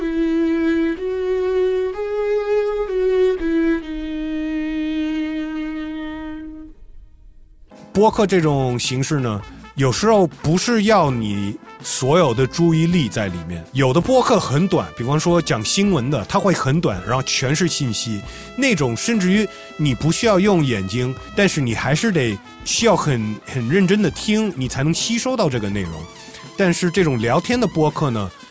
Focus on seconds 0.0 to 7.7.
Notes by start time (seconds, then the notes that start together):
0.00 E4
0.97 F#4
1.94 G#4
2.88 F#4
3.39 E4
3.82 D#4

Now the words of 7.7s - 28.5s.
播客这种形式呢？有时候不是要你所有的注意力在里面，有的播客很短，比方说讲新闻的，它会很短，然后全是信息，那种甚至于你不需要用眼睛，但是你还是得需要很很认真的听，你才能吸收到这个内容。但是这种聊天的播客呢，